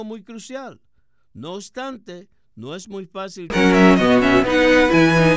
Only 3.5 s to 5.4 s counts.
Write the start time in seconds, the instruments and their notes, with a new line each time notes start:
3.50 cello F#3, viola C#4, violin A#4 F#5
3.73 violin E5
3.95 cello B2, viola B3, violin F#4 D#5
4.20 viola C#4, violin E5
4.42 cello B3, viola D#4, violin B4
4.50 violin F#5
4.89 cello E3, viola E4, violin G#5
5.17 viola D#4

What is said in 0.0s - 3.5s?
muy crucial. No obstante, no es muy fácil